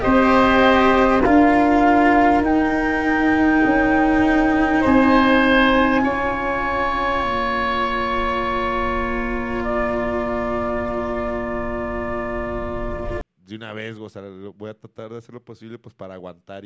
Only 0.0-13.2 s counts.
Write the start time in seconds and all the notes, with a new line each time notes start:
0.00 C4 G4 C5 D#5
1.22 D4 F4 A#4 F5
2.40 D#4 G5
3.64 C#4
4.80 C4 C5 G#5
6.01 C#4 F4 C#5
7.21 A#3 A#5
9.63 D5